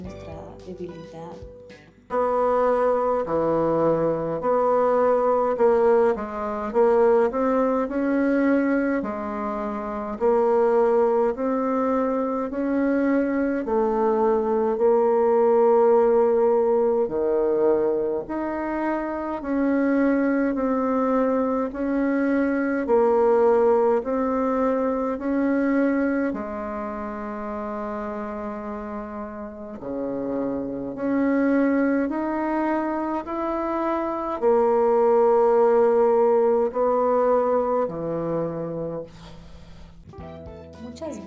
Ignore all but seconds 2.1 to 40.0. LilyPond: \new Staff \with { instrumentName = "bassoon" } { \time 4/4 \tempo 4 = 52 b4 e4 b4 ais8 gis8 | ais8 c'8 cis'4 gis4 ais4 | c'4 cis'4 a4 ais4~ | ais4 dis4 dis'4 cis'4 |
c'4 cis'4 ais4 c'4 | cis'4 gis2. | cis4 cis'4 dis'4 e'4 | ais2 b4 e4 | }